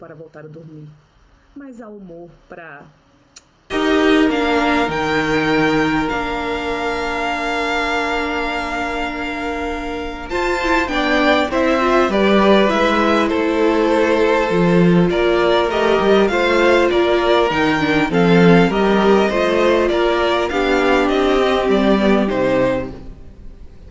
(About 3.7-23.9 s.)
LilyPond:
<<
  \new Staff \with { instrumentName = "violin" } { \time 4/4 \tempo 4 = 100 dis''4 f''4 g''2 | f''1~ | f''2. a''4 | g''4 e''4 d''4 e''4 |
c''2. d''4 | dis''4 f''4 d''4 g''4 | f''4 dis''2 d''4 | f''4 dis''4 d''4 c''4 | }
  \new Staff \with { instrumentName = "violin" } { \time 4/4 ais'1~ | ais'1~ | ais'2. c''4 | d''4 c''4 b'2 |
a'2. ais'4~ | ais'4 c''4 ais'2 | a'4 ais'4 c''4 ais'4 | g'1 | }
  \new Staff \with { instrumentName = "viola" } { \time 4/4 g'4 d'4 dis'2 | d'1~ | d'2. f'8 e'8 | d'4 e'8 f'8 g'4 e'4~ |
e'2 f'2 | g'4 f'2 dis'8 d'8 | c'4 g'4 f'2 | d'4. c'4 b8 dis'4 | }
  \new Staff \with { instrumentName = "cello" } { \time 4/4 dis'4 ais4 dis2 | ais1~ | ais2. f'4 | b4 c'4 g4 gis4 |
a2 f4 ais4 | a8 g8 a4 ais4 dis4 | f4 g4 a4 ais4 | b4 c'4 g4 c4 | }
>>